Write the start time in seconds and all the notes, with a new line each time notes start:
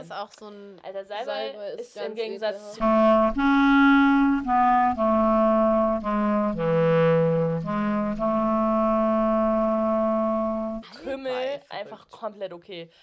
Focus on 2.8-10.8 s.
2.80 A3
3.35 C#4
4.44 B3
4.95 A3
6.01 G#3
6.54 E3
7.62 G#3
8.17 A3